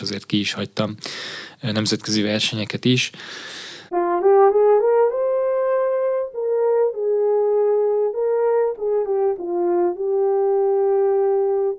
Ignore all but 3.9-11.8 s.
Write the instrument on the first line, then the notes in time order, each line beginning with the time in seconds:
horn
3.91 F4
4.21 G4
4.51 G#4
4.80 A#4
5.10 C5
6.34 A#4
6.93 G#4
8.13 A#4
8.78 G#4
9.05 G4
9.38 F4
9.95 G4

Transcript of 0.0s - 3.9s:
azért ki is hagytam nemzetközi versenyeket is.